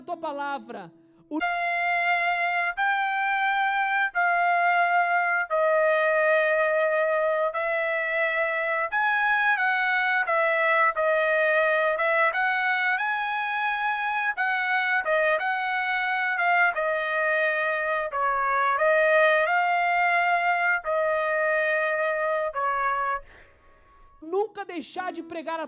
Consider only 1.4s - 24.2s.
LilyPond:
\new Staff \with { instrumentName = "trumpet" } { \time 4/4 \tempo 4 = 88 f''2 g''2 | f''2 dis''2~ | dis''4 e''2 gis''4 | fis''4 e''4 dis''4. e''8 |
fis''4 gis''2 fis''4 | dis''8 fis''4. f''8 dis''4.~ | dis''8 cis''4 dis''4 f''4.~ | f''8 dis''2~ dis''8 cis''4 | }